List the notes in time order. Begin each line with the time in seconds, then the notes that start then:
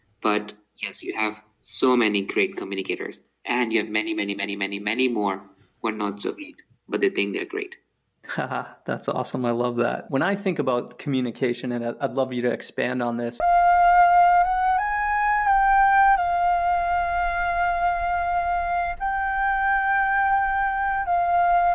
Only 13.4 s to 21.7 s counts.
13.40 F5
14.43 F#5
14.78 G#5
15.47 G5
16.17 F5
18.99 G5
21.05 F5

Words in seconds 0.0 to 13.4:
But yes, you have so many great communicators, and you have many, many, many, many, many more who are not so great, but they think they're great. That's awesome. I love that. When I think about communication, and I'd love you to expand on this.